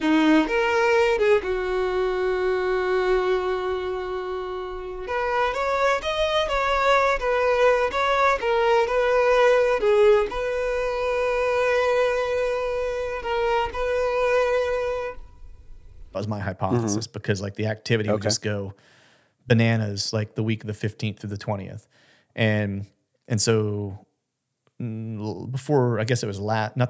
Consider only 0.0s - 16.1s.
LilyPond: \new Staff \with { instrumentName = "violin" } { \time 4/4 \tempo 4 = 127 dis'4 ais'4. gis'8 fis'4~ | fis'1~ | fis'2~ fis'8. b'4 cis''16~ | cis''8. dis''4 cis''4. b'8.~ |
b'8. cis''4 ais'4 b'4~ b'16~ | b'8. gis'4 b'2~ b'16~ | b'1 | ais'4 b'2. | }